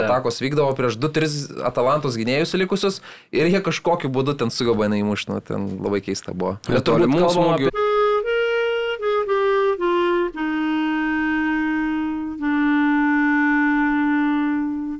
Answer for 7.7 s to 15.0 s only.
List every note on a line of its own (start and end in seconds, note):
7.73 8.23 G#4
8.23 8.99 A#4
8.99 9.25 G#4
9.26 9.77 G4
9.77 10.29 F4
10.33 12.38 D#4
12.38 14.99 D4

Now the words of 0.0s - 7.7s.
atakos vykdavo prieš 2-3 Atalantos gynėjus likusius ir jie kažkokiu būdu ten sugaba neįmušti, nu, ten labai keista buvo. Bet turbūt mūsų smūgių apie...